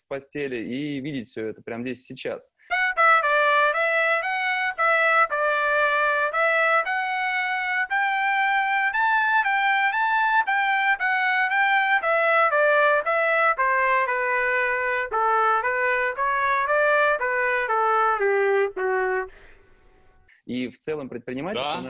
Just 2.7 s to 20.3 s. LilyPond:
\new Staff \with { instrumentName = "trumpet" } { \time 4/4 \tempo 4 = 116 fis''8 e''8 d''4 e''4 fis''4 | e''4 d''2 e''4 | fis''2 g''2 | a''4 g''4 a''4 g''4 |
fis''4 g''4 e''4 d''4 | e''4 c''4 b'2 | a'4 b'4 cis''4 d''4 | b'4 a'4 g'4 fis'4 | }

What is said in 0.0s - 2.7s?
в постели и видеть все это прямо здесь сейчас.